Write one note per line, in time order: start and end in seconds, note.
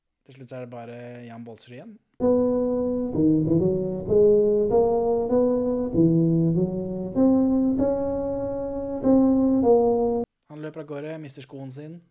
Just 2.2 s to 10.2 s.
2.20 3.13 B3
3.14 3.45 D#3
3.46 3.59 E3
3.59 4.05 F#3
4.08 4.69 G#3
4.70 5.29 A#3
5.29 5.91 B3
5.94 6.55 E3
6.55 7.15 F#3
7.15 7.76 C4
7.78 9.02 C#4
9.03 9.62 C4
9.62 10.24 A#3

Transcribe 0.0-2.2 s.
Til slutt så er det bare Jan Baalsrud igjen.